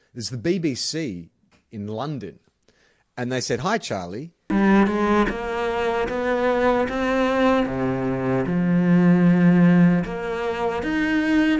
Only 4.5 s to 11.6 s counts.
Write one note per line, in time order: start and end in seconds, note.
4.50 4.87 G3
4.87 5.26 G#3
5.29 6.08 A#3
6.08 6.87 B3
6.89 7.66 C4
7.66 8.45 C3
8.46 10.04 F3
10.04 10.83 A#3
10.83 11.59 D#4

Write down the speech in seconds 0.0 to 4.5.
There's the BBC in London, and they said, "Hi, Charlie.